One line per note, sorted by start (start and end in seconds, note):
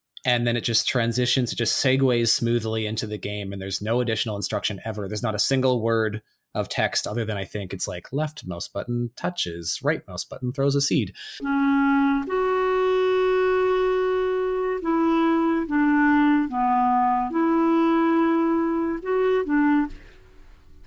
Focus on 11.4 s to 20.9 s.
11.40 12.25 C#4
12.26 14.80 F#4
14.81 15.66 E4
15.66 16.48 D4
16.48 17.30 B3
17.30 18.99 E4
19.02 19.44 F#4
19.44 19.87 D4